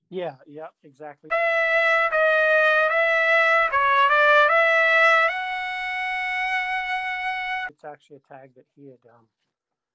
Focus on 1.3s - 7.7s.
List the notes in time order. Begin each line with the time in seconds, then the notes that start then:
1.30 E5
2.11 D#5
2.89 E5
3.71 C#5
4.09 D5
4.49 E5
5.28 F#5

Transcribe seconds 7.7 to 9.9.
It's actually a tag that he had um,